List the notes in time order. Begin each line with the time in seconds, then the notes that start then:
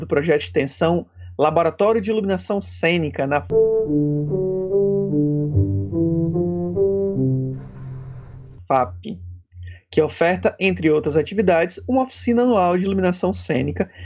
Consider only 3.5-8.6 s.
3.50 A3
3.86 D3
4.29 F#3
4.69 G3
5.09 D3
5.52 G2
5.92 E3
6.33 F3
6.74 G3
7.14 C3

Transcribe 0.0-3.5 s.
do projeto de extensão Laboratório de Iluminação Cênica na